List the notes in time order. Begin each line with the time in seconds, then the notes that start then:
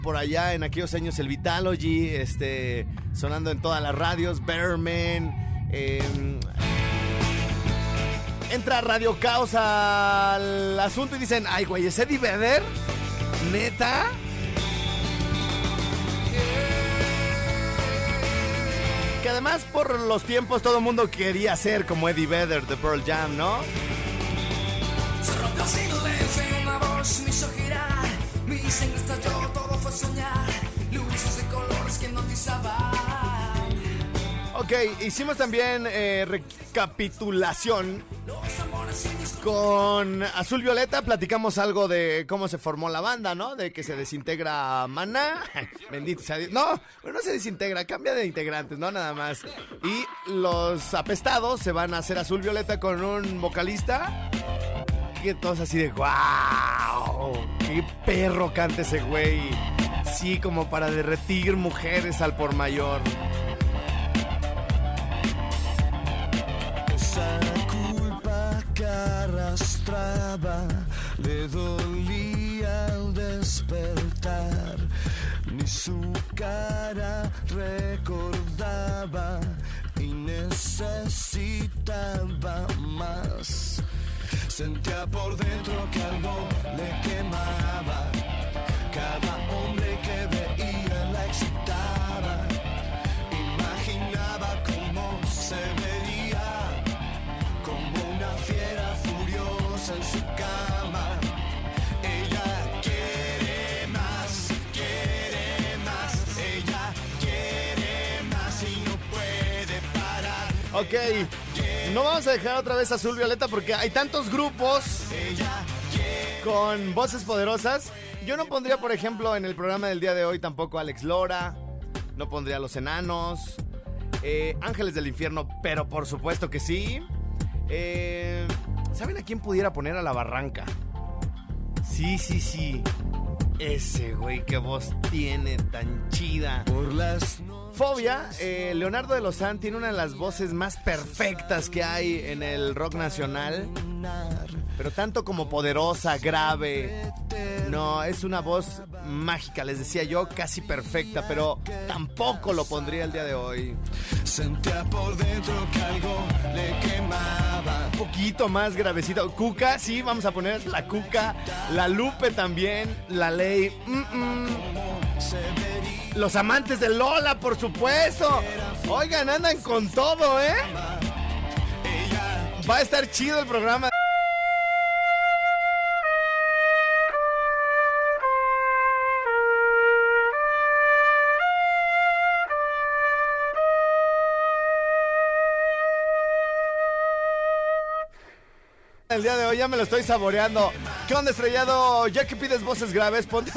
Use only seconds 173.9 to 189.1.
173.90 F5
176.03 D#5
177.12 D5
178.21 C5
179.25 A#4
180.32 D5
181.39 F5
182.49 D5
183.54 D#5